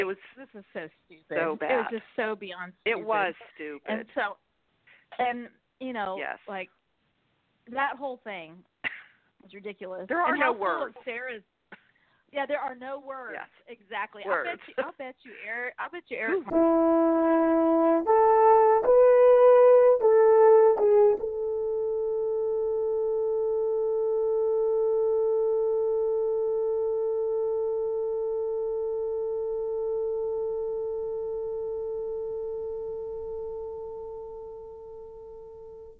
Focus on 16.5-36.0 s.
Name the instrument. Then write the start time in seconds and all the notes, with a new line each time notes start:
horn
16.51 E4
18.05 A4
18.84 B4
20.00 A4
20.78 G#4
21.19 A4